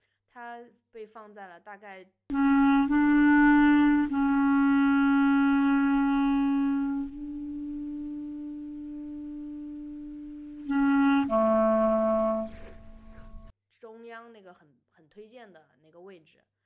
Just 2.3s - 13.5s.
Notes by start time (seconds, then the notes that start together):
2.30 C#4
2.88 D4
4.09 C#4
7.09 D4
10.67 C#4
11.27 A3